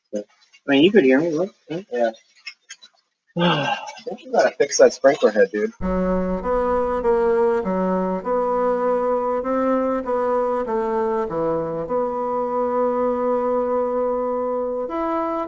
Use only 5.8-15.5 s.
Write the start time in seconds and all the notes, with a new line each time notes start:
5.81 F#3
6.42 B3
7.02 A#3
7.64 F#3
8.23 B3
9.42 C4
10.04 B3
10.66 A3
11.28 E3
11.86 B3
14.87 E4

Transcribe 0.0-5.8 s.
I mean, you could hear me. Look. Yeah. I think you gotta fix that sprinkler head, dude.